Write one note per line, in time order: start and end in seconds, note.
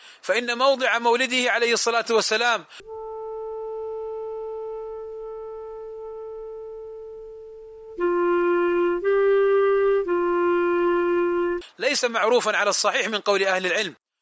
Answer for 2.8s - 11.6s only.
2.80 7.97 A4
7.98 9.01 F4
9.01 10.05 G4
10.05 11.60 F4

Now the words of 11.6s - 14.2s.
ليس معروفا على الصحيح من قول أهل العلم.